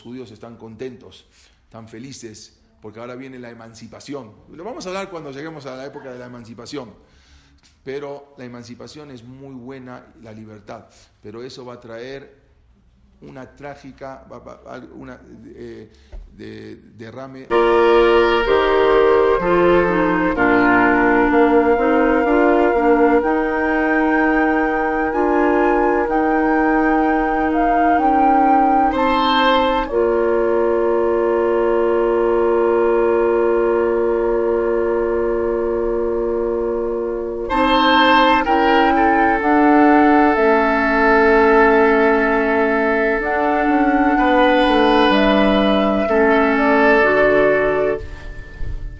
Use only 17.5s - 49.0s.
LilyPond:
<<
  \new Staff \with { instrumentName = "flute" } { \time 4/4 \tempo 4 = 63 d''4 c''2 ais'4 | f''2 g''2 | gis''4 g''4. f''8 g''4 | a''4 ais''2.~ |
ais''1~ | ais''4 a''4 g''4 fis''4 | e''2. fis''4~ | fis''4 e''4. d''4. | }
  \new Staff \with { instrumentName = "oboe" } { \time 4/4 ais'2 a'4 f'4 | ais'1~ | ais'1 | c''4 cis''2.~ |
cis''1~ | cis''4 c''4 ais'8 a'4.~ | a'1 | b'2 a'2 | }
  \new Staff \with { instrumentName = "clarinet" } { \time 4/4 f'4 g'4 f'8 dis'8 d'4~ | d'8 dis'8 f'8 d'8 dis'2 | f'4 dis'2.~ | dis'4 f'2.~ |
f'1~ | f'4 dis'4 e'4 d'4 | cis'2. d'4~ | d'2 cis'4 fis'4 | }
  \new Staff \with { instrumentName = "bassoon" } { \time 4/4 ais4 dis4 f4 ais,4 | ais8 c'8 d'8 ais8 dis'2 | d'4 dis'2 cis'4 | c'4 ais2.~ |
ais1~ | ais4 c'4 cis'4 d'4 | a2. d'8 cis'8 | b8 a8 g4 a4 d4 | }
>>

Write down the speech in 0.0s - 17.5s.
judíos están contentos, están felices, porque ahora viene la emancipación. Lo vamos a hablar cuando lleguemos a la época de la emancipación. Pero la emancipación es muy buena, la libertad, pero eso va a traer una trágica, eh, derrame,